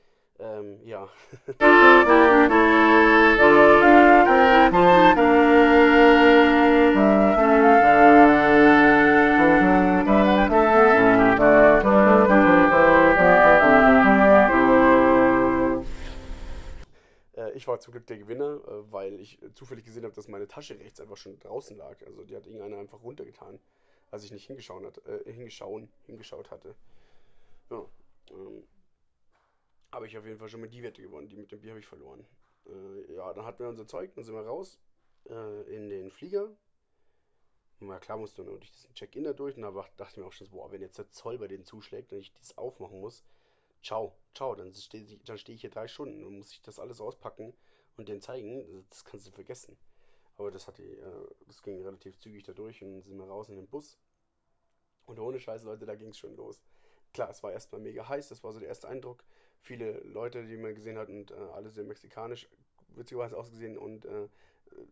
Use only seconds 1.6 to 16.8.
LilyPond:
<<
  \new Staff \with { instrumentName = "flute" } { \time 4/4 \tempo 4 = 135 d''2 cis''2 | d''4 f''4 g''4 a''4 | f''1 | e''4. f''4. fis''4~ |
fis''2. e''8 fis''16 g''16 | e''2 d''4 b'4~ | b'4 c''4 d''4 e''4 | d''4 c''2. | }
  \new Staff \with { instrumentName = "oboe" } { \time 4/4 a'4 g'4 a'2~ | a'2 ais'4 c''4 | ais'1~ | ais'4 a'2.~ |
a'2. b'4 | a'4. g'8 fis'4 d'4 | g'1~ | g'1 | }
  \new Staff \with { instrumentName = "clarinet" } { \time 4/4 f'4 e'8 d'8 e'2 | f'2~ f'8 e'8 f'8 dis'8 | d'1~ | d'4 cis'4 d'2~ |
d'1~ | d'8 b8 cis'4 a4 g4 | d'4 e'4 b4 c'4~ | c'8 b8 e'2. | }
  \new Staff \with { instrumentName = "bassoon" } { \time 4/4 d'8 c'8 ais4 a2 | d4 d'4 c'4 f4 | ais1 | g4 a4 d2~ |
d4. e8 fis4 g4 | a4 a,4 d4 g8 a8 | g8 f8 e4 f8 e8 d8 c8 | g4 c2. | }
>>